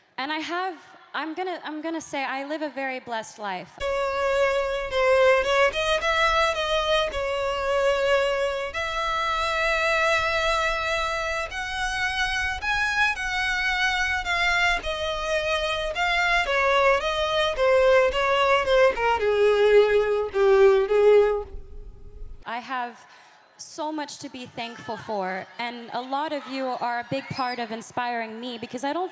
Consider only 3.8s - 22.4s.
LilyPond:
\new Staff \with { instrumentName = "violin" } { \time 4/4 \tempo 4 = 109 cis''2 c''4 cis''8 dis''8 | e''4 dis''4 cis''2~ | cis''4 e''2.~ | e''2 fis''2 |
gis''4 fis''2 f''4 | dis''2 f''4 cis''4 | dis''4 c''4 cis''4 c''8 ais'8 | gis'2 g'4 gis'4 | }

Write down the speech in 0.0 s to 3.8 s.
And I have, I'm gonna, I'm gonna say, I live a very blessed life.